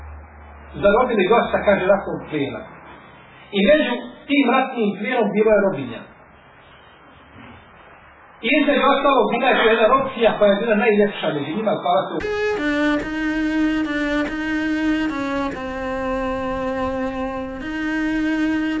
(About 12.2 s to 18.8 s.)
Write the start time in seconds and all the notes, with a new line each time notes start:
12.20 G#4
12.57 D4
13.02 D#4
13.85 D4
14.28 D#4
15.09 C#4
15.55 C4
17.61 D#4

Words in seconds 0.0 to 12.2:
zarobili gosta, kaže, ratnog plijena. I među tim ratnim plijenom bilo je robinja. I između ostalo bila je jedna robcija koja je bila najljepša među njima, koja su